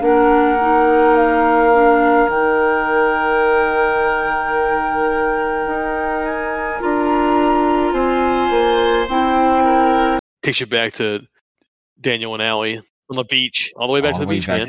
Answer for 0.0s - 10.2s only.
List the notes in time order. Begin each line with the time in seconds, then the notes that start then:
0.00 A#3 D4 A#4 F#5
0.60 D#4
1.16 F5
1.73 D4
2.27 D#3 D#4 G5
5.66 D#4
6.24 G#5
6.80 D4 F4 A#5
7.92 C4 C5 G#5
8.50 A#3
9.07 C4 E4 G5
9.64 A#4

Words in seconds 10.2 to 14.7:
takes you back to Daniel and Ali on the beach, all the way back all to the the beach, back man.